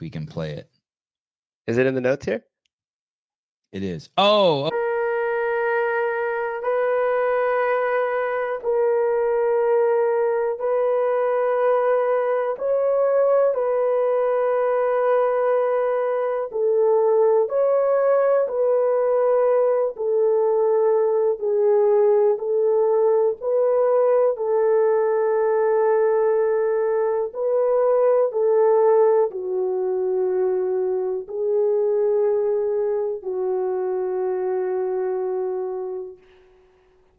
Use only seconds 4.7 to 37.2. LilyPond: \new Staff \with { instrumentName = "horn" } { \time 4/4 \tempo 4 = 61 ais'2 b'2 | ais'2 b'2 | cis''4 b'2. | a'4 cis''4 b'4. a'8~ |
a'4 gis'4 a'4 b'4 | a'2. b'4 | a'4 fis'2 gis'4~ | gis'4 fis'2. | }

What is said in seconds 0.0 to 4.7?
we can play it. Is it in the notes here? It is. Oh,